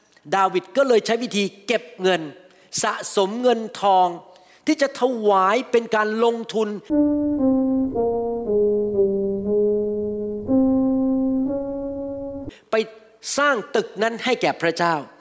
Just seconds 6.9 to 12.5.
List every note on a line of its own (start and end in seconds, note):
6.90 7.38 D4
7.38 7.88 C4
7.94 8.45 A#3
8.45 8.92 G#3
8.92 9.43 G3
9.44 10.45 G#3
10.47 11.45 C4
11.45 12.47 C#4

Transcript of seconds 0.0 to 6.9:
ดาวิดก็เลยใช้วิธีเก็บเงินสะสมเงินทองที่จะถวายเป็นการลงทุน